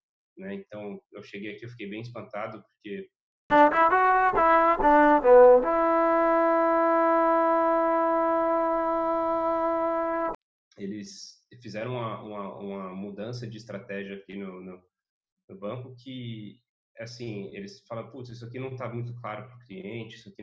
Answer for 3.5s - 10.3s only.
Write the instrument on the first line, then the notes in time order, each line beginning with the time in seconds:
trombone
3.50 D4
3.72 E4
3.91 F#4
4.36 E4
4.81 D4
5.22 B3
5.62 E4